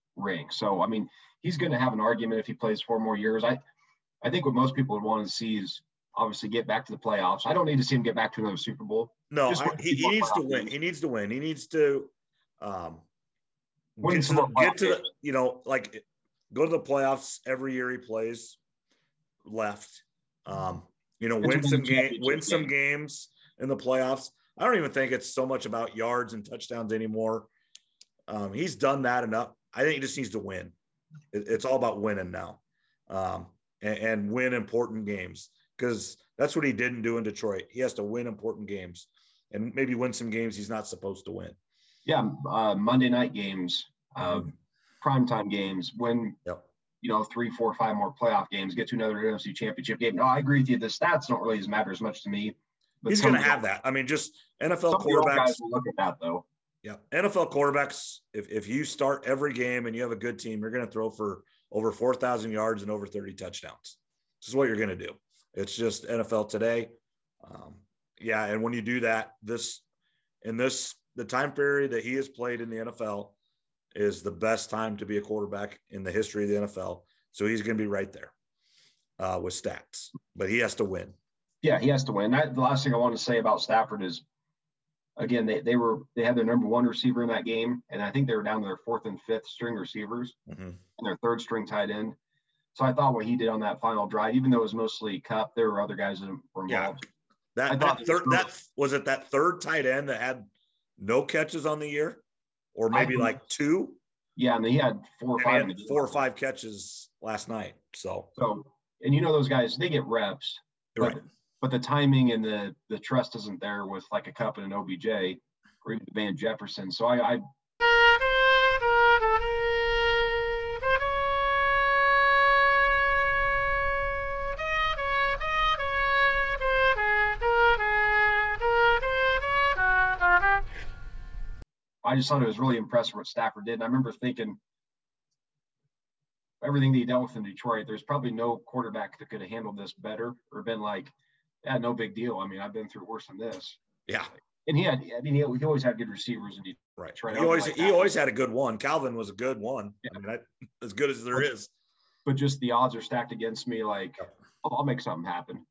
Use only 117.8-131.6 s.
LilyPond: \new Staff \with { instrumentName = "oboe" } { \time 4/4 \tempo 4 = 150 ais'4 c''4. ais'4 a'8 | ais'2.~ ais'8 c''8 | cis''1~ | cis''1~ |
cis''4 dis''4 cis''4 dis''4 | cis''2 c''4 gis'4 | ais'4 gis'2 ais'4 | c''4 cis''4 fis'4 f'8 g'8 | }